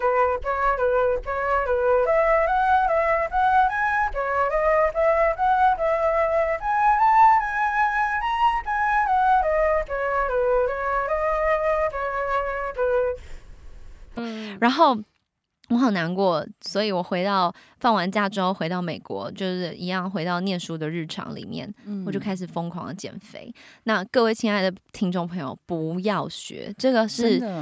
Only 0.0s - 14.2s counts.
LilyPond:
\new Staff \with { instrumentName = "flute" } { \time 4/4 \tempo 4 = 146 b'4 cis''4 b'4 cis''4 | b'4 e''4 fis''4 e''4 | fis''4 gis''4 cis''4 dis''4 | e''4 fis''4 e''2 |
gis''4 a''4 gis''2 | ais''4 gis''4 fis''4 dis''4 | cis''4 b'4 cis''4 dis''4~ | dis''4 cis''2 b'4 | }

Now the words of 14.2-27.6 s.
嗯然后我好难过，所以我回到放完假之后回到美国，就是一样回到念书的日常里面，我就开始疯狂的减肥。那各位亲爱的听众朋友，不要学，这个是